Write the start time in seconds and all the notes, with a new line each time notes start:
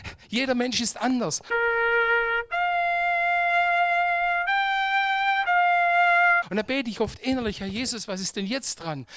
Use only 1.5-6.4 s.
1.50 A#4
2.51 F5
4.46 G5
5.46 F5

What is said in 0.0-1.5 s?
jeder Mensch ist anders.